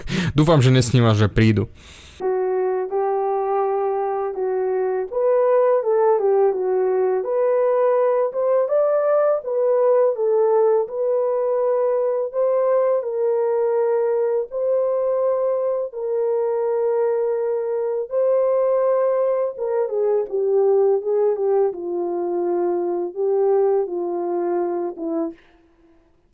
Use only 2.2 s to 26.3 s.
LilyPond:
\new Staff \with { instrumentName = "horn" } { \time 4/4 \tempo 4 = 83 fis'4 g'2 fis'4 | b'4 a'8 g'8 fis'4 b'4~ | b'8 c''8 d''4 b'4 a'4 | b'2 c''4 ais'4~ |
ais'4 c''2 ais'4~ | ais'2 c''2 | ais'8 gis'8 g'4 gis'8 g'8 f'4~ | f'4 g'4 f'4. e'8 | }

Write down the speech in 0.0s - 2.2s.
dúfam, že nesníma, že prídu.